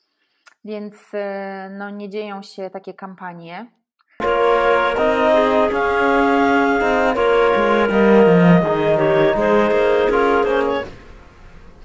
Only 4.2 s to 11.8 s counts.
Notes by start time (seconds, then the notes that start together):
4.20 A#3 F4 A#4 C#5
4.96 C4 D#4 D#5
5.32 G#4
5.70 C#4 F5
6.79 C4 D#4
7.13 A#3 F4 A#4 C#5
7.55 G#3
7.89 G3 A#3 D#5
8.26 F3
8.61 D#3 D#4 G#4
8.97 G4 C#5
9.34 G#3 G#4 C5
9.71 A#3
10.09 C#4 F4 A#4
10.43 A#3 C#4 C5
10.66 C#5